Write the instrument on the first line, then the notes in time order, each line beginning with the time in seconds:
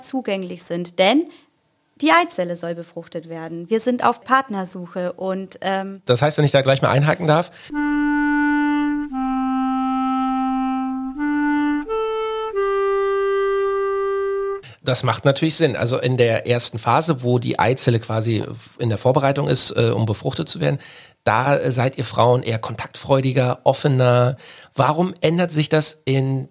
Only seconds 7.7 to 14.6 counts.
clarinet
7.70 D4
9.09 C4
11.14 D4
11.85 A4
12.53 G4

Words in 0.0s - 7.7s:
zugänglich sind. Denn die Eizelle soll befruchtet werden. Wir sind auf Partnersuche und ähm das heißt, wenn ich da gleich mal einhaken darf,